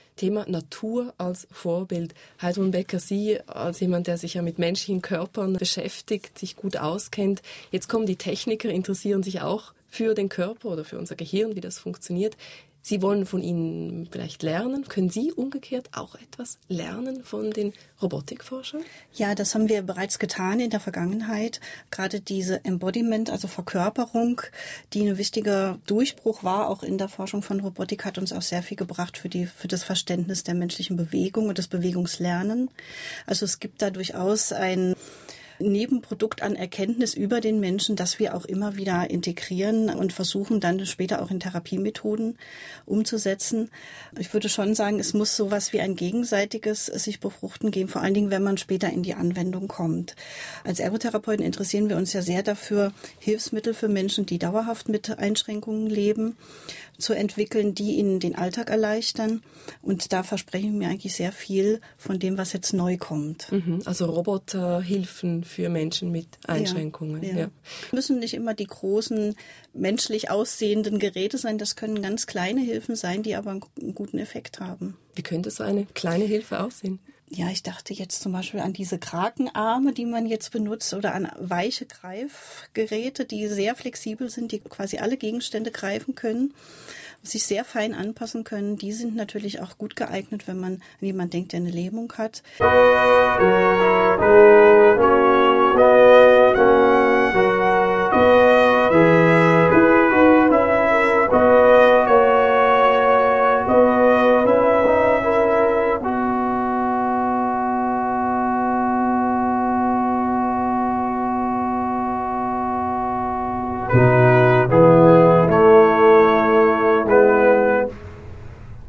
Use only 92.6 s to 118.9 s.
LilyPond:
<<
  \new Staff \with { instrumentName = "trumpet" } { \time 4/4 \tempo 4 = 76 dis''4 cis''4 b'4 cis''4 | dis''4 fis''2 dis''4 | e''4 b'4 e''4 dis''4 | cis''2 dis''4 e''4~ |
e''4 dis''2.~ | dis''1~ | dis''2. b'4 | gis'4 cis''2 b'4 | }
  \new Staff \with { instrumentName = "horn" } { \time 4/4 b'4 ais'4 gis'4 fis'4~ | fis'2 ais'4 b'4~ | b'2~ b'8 ais'8 b'4 | cis''2 b'2 |
ais'4 b'2.~ | b'1~ | b'2. fis'4 | e'1 | }
  \new Staff \with { instrumentName = "trombone" } { \time 4/4 fis'4. e'8 dis'4 cis'4 | b4 cis'4 fis'2 | gis'4. fis'8 e'4 fis'4~ | fis'2. e'8 dis'8 |
e'4 fis'2.~ | fis'1~ | fis'2. dis'4 | b4 a2 b4 | }
  \new Staff \with { instrumentName = "tuba" } { \time 4/4 b4 fis4 gis4 ais4 | b4 ais4 fis4 b4 | e4 e'8 dis'8 cis'4 b4 | ais2 b4 cis'4~ |
cis'4 b2.~ | b1~ | b2. b,4 | e4 a2 gis4 | }
>>